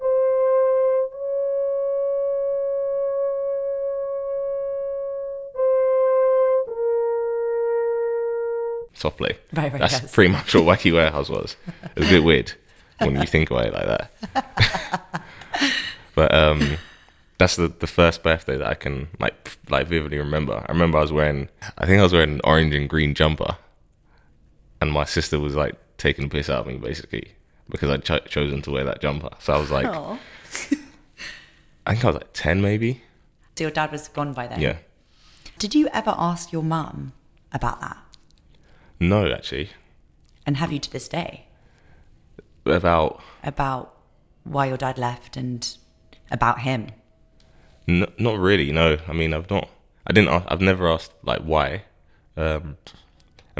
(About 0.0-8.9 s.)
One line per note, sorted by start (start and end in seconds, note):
0.00 1.11 C5
1.11 5.54 C#5
5.54 6.65 C5
6.67 8.89 A#4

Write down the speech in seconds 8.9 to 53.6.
soft play. Mm. Right, right, That's yes. pretty much what Wacky Warehouse was. It was a bit weird when you think about it like that. but um, that's the the first birthday that I can like like vividly remember. I remember I was wearing I think I was wearing an orange and green jumper, and my sister was like taking the piss out of me basically because I'd ch- chosen to wear that jumper. So I was like. I think I was like ten maybe. So your dad was gone by then. Yeah. Did you ever ask your mum about that? No, actually. And have you to this day? About about why your dad left and about him? N- not really. No. I mean, I've not. I didn't. Ask, I've never asked like why. Um, I